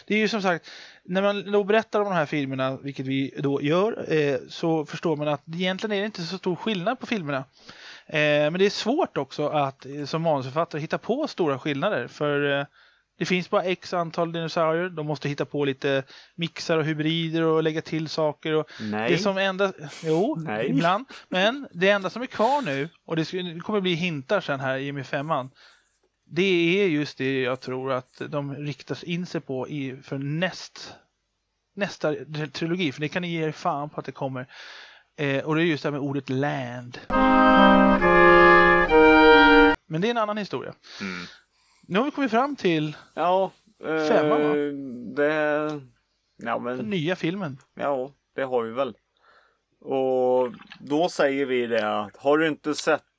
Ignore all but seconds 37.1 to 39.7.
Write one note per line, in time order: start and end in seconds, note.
37.10 37.54 G#3
37.10 37.98 C4
37.10 37.98 D#4
37.10 37.99 C5
37.54 37.99 G3
37.98 38.88 F3
37.98 38.86 F4
37.98 38.88 G#4
37.98 38.87 D5
38.86 39.75 D#3
38.86 39.29 D#4
38.86 39.75 A#4
38.86 39.75 G5
39.29 39.73 D4